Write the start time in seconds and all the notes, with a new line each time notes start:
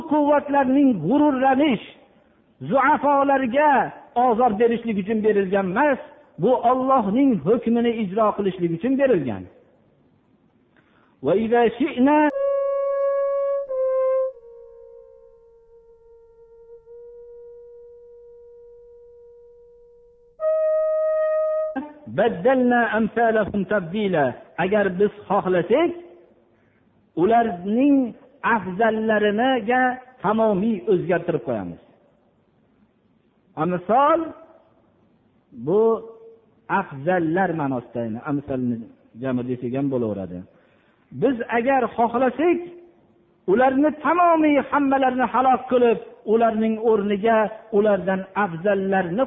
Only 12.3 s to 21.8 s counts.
12.30 C#5
13.67 C5
14.33 A#4
20.39 D#5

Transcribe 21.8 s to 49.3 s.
Agar biz xohlasak ularning afzallariniga tamomiy o'zgartirib qo'yamiz. Misol bu afzallar ma'nosida amsalni jami desak ham bo'laveradi. Biz agar xohlasak ularni tamomiy hammalarini halok qilib ularning o'rniga ulardan afzallarni